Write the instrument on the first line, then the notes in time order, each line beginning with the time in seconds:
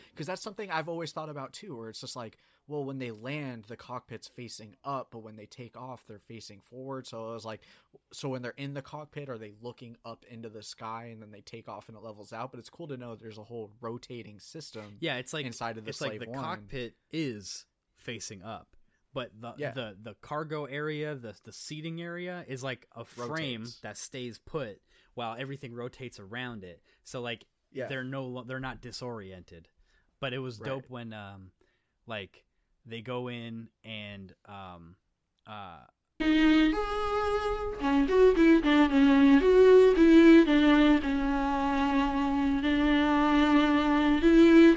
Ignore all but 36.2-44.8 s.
viola
36.20 D#4
36.72 G#4
37.80 C#4
38.08 F#4
38.36 E4
38.63 D4
38.89 C#4
39.40 F#4
39.96 E4
40.45 D4
41.02 C#4
42.62 D4
44.22 E4